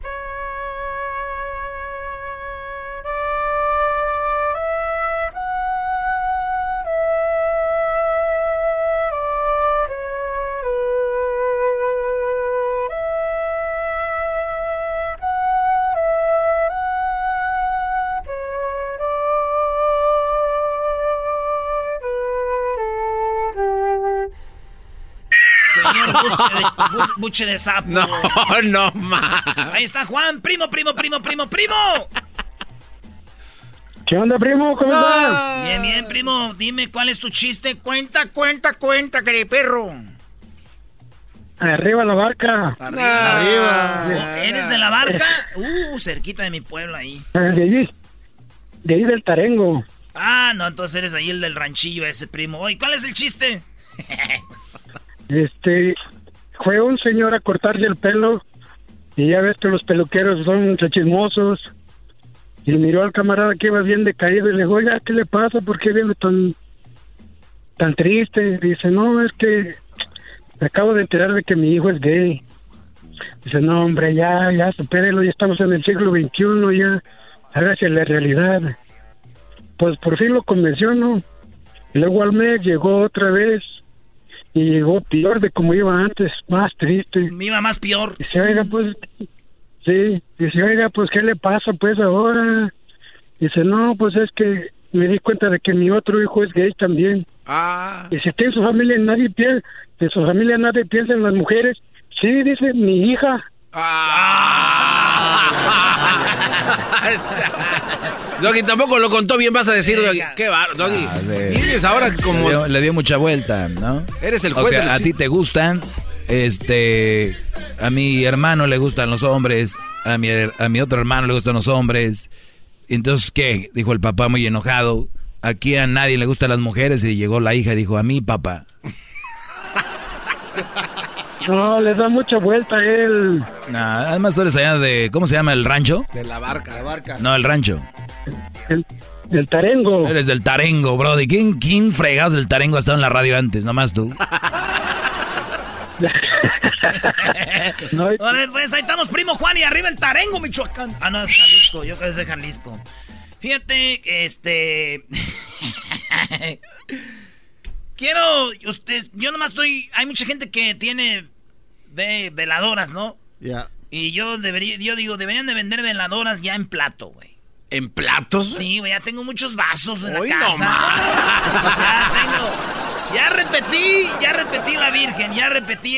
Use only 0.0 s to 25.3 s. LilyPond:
\new Staff \with { instrumentName = "flute" } { \time 4/4 \tempo 4 = 79 cis''1 | d''2 e''4 fis''4~ | fis''4 e''2. | d''4 cis''4 b'2~ |
b'4 e''2. | fis''4 e''4 fis''2 | cis''4 d''2.~ | d''4 b'4 a'4 g'4 | }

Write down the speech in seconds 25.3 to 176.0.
Señor buche de, bu- buche de sapo. No, no, ma. Ahí está Juan, primo, primo, primo, primo, primo. ¿Qué onda, primo? ¿Cómo estás? Bien, bien, primo. Dime cuál es tu chiste. Cuenta, cuenta, cuenta, querido perro. Arriba la barca. Arriba. ¿Eres de la barca? Uh, cerquita de mi pueblo ahí. Eh, De allí, de ahí del Tarengo. Ah, no, entonces eres ahí el del ranchillo ese, primo. Oye, ¿cuál es el chiste? Este, fue un señor a cortarse el pelo y ya ves que los peluqueros son chismosos. Y miró al camarada que iba bien decaído y le dijo, oiga, ¿qué le pasa? ¿Por qué viene tan, tan triste? Dice, no, es que me acabo de enterar de que mi hijo es gay. Dice, no, hombre, ya, ya, supérelo, ya estamos en el siglo XXI, ya, hágase la realidad. Pues por fin lo convenció, ¿no? Y luego al mes llegó otra vez y llegó peor de como iba antes, más triste. Me iba más peor. Dice, oiga, pues, sí, dice, oiga, pues, ¿qué le pasa, pues, ahora? Dice, no, pues, es que me di cuenta de que mi otro hijo es gay también. Ah. Dice, que en su familia nadie piensa, en su familia nadie piensa en las mujeres. Sí, dice, mi hija. Doggy, tampoco lo contó bien, vas a decir, Doggy. Qué bar, Doggy. Tienes ahora como... Le dio, le dio mucha vuelta, ¿no? Eres el O juez de sea, a ti te gustan, este, a mi hermano le gustan los hombres, a mi, a mi otro hermano le gustan los hombres. Entonces, ¿qué? Dijo el papá muy enojado. Aquí a nadie le gustan las mujeres y llegó la hija y dijo, a mí, papá. No, le da mucha vuelta a él. Nah, además tú eres allá de, ¿cómo se llama el rancho? De la barca. La barca. No, el rancho. El, el Tarengo. Eres del Tarengo, brody. ¿Quién, quién fregados del Tarengo ha estado en la radio antes? Nomás tú. Pues ahí estamos, primo Juan, y arriba el Tarengo, Michoacán. Ah, no, es Jalisco, yo creo que es de Jalisco. Fíjate, este... Quiero, usted, yo nomás estoy, hay mucha gente que tiene ve, veladoras, ¿no? Ya. Y yo debería, yo digo, deberían de vender veladoras ya en plato, güey. ¿En platos? Sí, güey, ya tengo muchos vasos en Hoy la no casa. ya tengo, ya repetí, ya repetí la Virgen, ya repetí